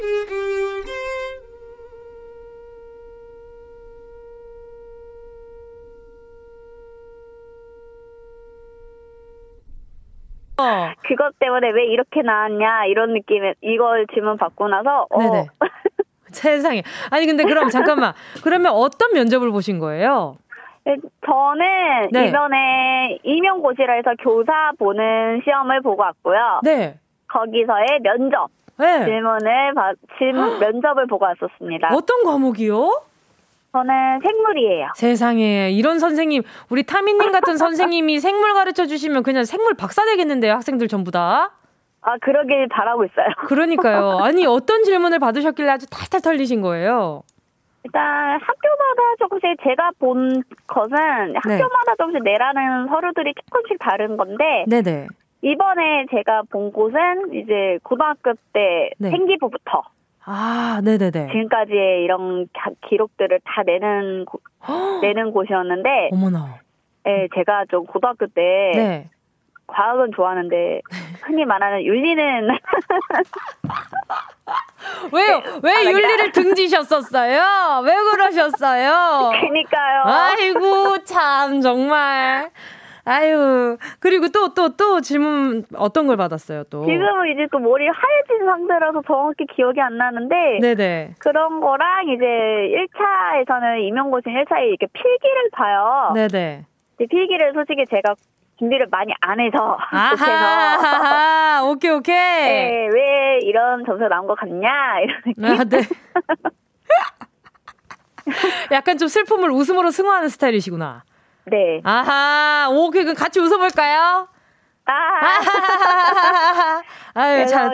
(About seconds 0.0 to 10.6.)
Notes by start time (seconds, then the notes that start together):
0.00 G#4
0.29 G4
0.86 C5
1.39 A#4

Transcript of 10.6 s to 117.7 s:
그것 때문에 왜 이렇게 나왔냐, 이런 느낌에, 이걸 질문 받고 나서, 어. 네네. 세상에. 아니, 근데 그럼 잠깐만. 그러면 어떤 면접을 보신 거예요? 네, 저는 네. 이번에 임용고시라 해서 교사 보는 시험을 보고 왔고요. 네. 거기서의 면접. 네. 질문을, 질, 면접을 보고 왔었습니다. 어떤 과목이요? 저는 생물이에요. 세상에 이런 선생님 우리 타미님 같은 선생님이 생물 가르쳐 주시면 그냥 생물 박사 되겠는데요 학생들 전부 다. 아 그러길 바라고 있어요. 그러니까요. 아니 어떤 질문을 받으셨길래 아주 탈탈 털리신 거예요? 일단 학교마다 조금씩 제가 본 것은 네. 학교마다 조금씩 내라는 서류들이 조금씩 다른 건데 네네. 이번에 제가 본 곳은 이제 고등학교 때 네. 생기부부터 아, 네네네. 지금까지의 이런 기록들을 다 내는, 고, 내는 곳이었는데. 어머나. 예, 제가 좀 고등학교 때. 네. 과학은 좋아하는데 흔히 말하는 윤리는 왜요? 왜 아, 윤리를 등지셨었어요? 왜 그러셨어요? 그니까요. 아이고 참 정말 아유, 그리고 또, 또, 또 질문 어떤 걸 받았어요, 또? 지금은 이제 또 머리 하얘진 상태라서 정확히 기억이 안 나는데. 네네. 그런 거랑 이제 1차에서는 임용고시 1차에 이렇게 필기를 봐요. 네네. 필기를 솔직히 제가 준비를 많이 안 해서 아하, 오케이 오케이. 네, 왜 이런 점수가 나온 것 같냐 이런 느낌. 아, 네. 약간 좀 슬픔을 웃음으로 승화하는 스타일이시구나. 네. 아하, 오케이, 그럼 같이 웃어볼까요? 아, 아유, 참.